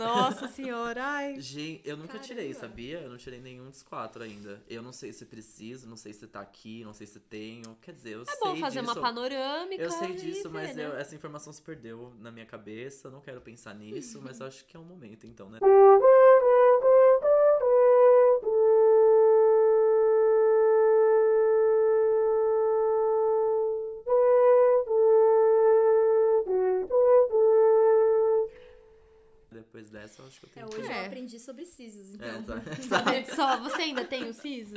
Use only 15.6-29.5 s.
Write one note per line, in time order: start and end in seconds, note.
15.61 16.00 G4
16.00 16.40 C5
16.40 16.80 B4
16.81 17.21 C5
17.21 17.60 D5
17.60 18.41 B4
18.42 24.06 A4
24.06 24.86 B4
24.86 26.46 A4
26.46 26.86 F#4
26.90 27.29 B4
27.29 28.50 A4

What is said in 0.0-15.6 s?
certo. Nossa senhora, ai. Gente, eu nunca Caramba. tirei, sabia? Eu não tirei nenhum dos quatro ainda. Eu não sei se preciso, não sei se tá aqui, não sei se tenho. Quer dizer, eu É sei bom fazer disso. uma panorâmica. Eu sei disso, mas né? eu- essa informação se perdeu na minha cabeça. Não quero pensar nisso, mas eu acho que é um momento, então, né?